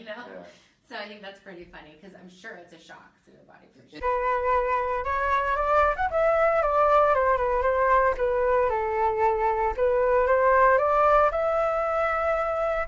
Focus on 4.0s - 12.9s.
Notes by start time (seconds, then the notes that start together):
4.01 B4
5.04 C#5
5.56 D5
5.96 F#5
6.10 E5
6.62 D5
7.14 C5
7.37 B4
7.62 C5
8.17 B4
8.69 A4
9.76 B4
10.26 C5
10.78 D5
11.31 E5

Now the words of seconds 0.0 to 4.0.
You know. Yeah. So I think that's pretty funny because I'm sure it's a shock to the body for sure.